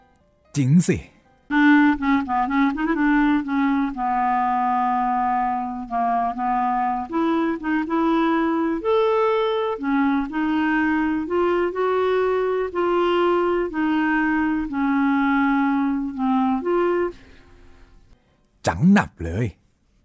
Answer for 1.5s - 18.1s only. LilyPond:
\new Staff \with { instrumentName = "clarinet" } { \time 4/4 \tempo 4 = 123 d'4 cis'8 b8 cis'8 dis'16 e'16 d'4 | cis'4 b2.~ | b4 ais4 b4. e'8~ | e'8 dis'8 e'2 a'4~ |
a'4 cis'4 dis'2 | f'4 fis'2 f'4~ | f'4 dis'2 cis'4~ | cis'2 c'4 f'4 | }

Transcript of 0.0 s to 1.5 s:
จริงสิ